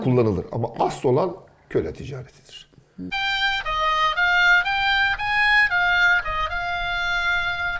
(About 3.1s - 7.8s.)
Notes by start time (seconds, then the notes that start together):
3.11 G5
3.64 D#5
4.16 F5
4.64 G5
5.18 G#5
5.69 F5
6.24 D#5
6.49 F5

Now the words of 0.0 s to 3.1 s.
kullanılır ama asıl olan köle ticaretidir.